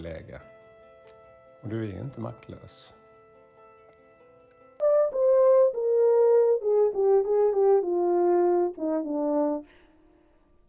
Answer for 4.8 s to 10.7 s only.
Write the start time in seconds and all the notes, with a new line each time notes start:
4.80 D5
5.12 C5
5.73 A#4
6.61 G#4
6.93 G4
7.24 G#4
7.52 G4
7.82 F4
8.77 D#4
9.04 D4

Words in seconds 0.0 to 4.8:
läge. Och du är inte maktlös.